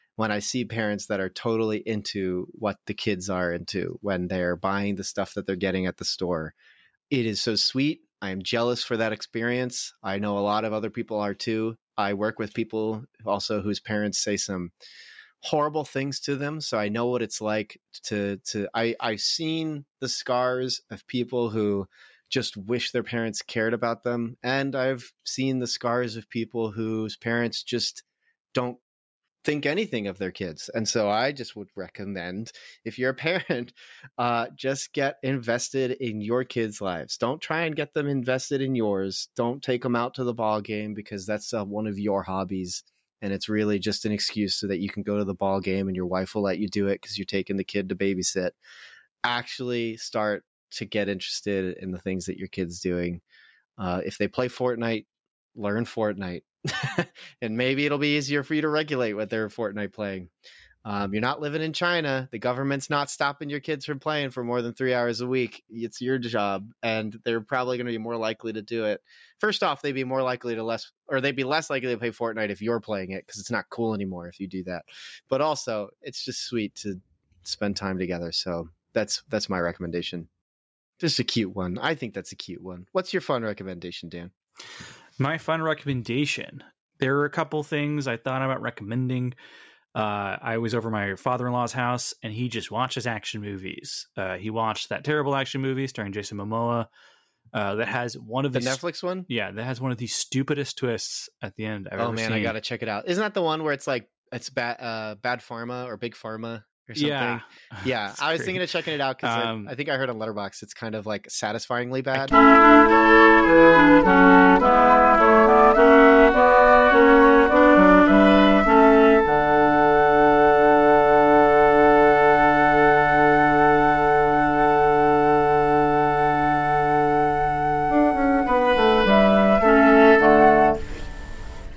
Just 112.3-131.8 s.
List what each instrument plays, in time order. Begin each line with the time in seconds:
112.30 bassoon A3, clarinet C#4, oboe E4, flute E5
112.60 clarinet D4
112.85 clarinet E4, oboe A4, flute C#5
113.42 bassoon E3, oboe G#4, flute B4
113.74 clarinet D4
114.02 bassoon F#3, clarinet C#4, oboe F#4, flute A4
114.59 bassoon G#3, clarinet B3, oboe E4, flute B4
115.18 bassoon A3, clarinet A3, flute C#5
115.45 clarinet B3, flute D5
115.73 bassoon A#3, clarinet C#4, oboe F#4, flute E5
116.33 bassoon B3, clarinet B3, flute D5
116.90 bassoon A#3, clarinet C#4, flute C#5
117.49 bassoon B3, clarinet D4, flute D5
117.76 bassoon F#3
118.06 bassoon G3, oboe B4, flute E5
118.64 bassoon A3, clarinet C#4, oboe A4
119.21 bassoon D3, clarinet D4, flute F#5
127.89 bassoon D4
128.14 bassoon C#4
128.45 bassoon B3, oboe B4
128.76 bassoon A3
129.05 bassoon G3, flute E5
129.60 bassoon A3, clarinet C#4, oboe A4
130.18 bassoon D3, clarinet A3, flute F#5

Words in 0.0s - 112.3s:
when I see parents that are totally into what the kids are into when they're buying the stuff that they're getting at the store. It is so sweet. I am jealous for that experience. I know a lot of other people are too. I work with people also whose parents say some horrible things to them, so I know what it's like to to I I've seen the scars of people who just wish their parents cared about them and I've seen the scars of people whose parents just don't think anything of their kids. And so I just would recommend if you're a parent, uh, just get invested in your kids' lives. Don't try and get them invested in yours. Don't take them out to the ball game because that's uh, one of your hobbies. And it's really just an excuse so that you can go to the ball game and your wife will let you do it because you're taking the kid to babysit. Actually, start to get interested in the things that your kid's doing. Uh, if they play Fortnite, learn Fortnite. and maybe it'll be easier for you to regulate what they're Fortnite playing. Um, you're not living in China. The government's not stopping your kids from playing for more than three hours a week. It's your job, and they're probably going to be more likely to do it. First off, they'd be more likely to less, or they'd be less likely to play Fortnite if you're playing it because it's not cool anymore if you do that. But also, it's just sweet to spend time together. So that's that's my recommendation. Just a cute one. I think that's a cute one. What's your fun recommendation, Dan? My fun recommendation. There are a couple things I thought about recommending. Uh, I was over my father in law's house and he just watches action movies. Uh, he watched that terrible action movie starring Jason Momoa uh, that has one of The these, Netflix one? Yeah, that has one of the stupidest twists at the end I've Oh man, seen. I gotta check it out. Isn't that the one where it's like it's bad, uh, bad pharma or big pharma or something? Yeah, yeah. I was great. thinking of checking it out because Um, I, I think I heard on Letterboxd it's kind of like satisfyingly bad.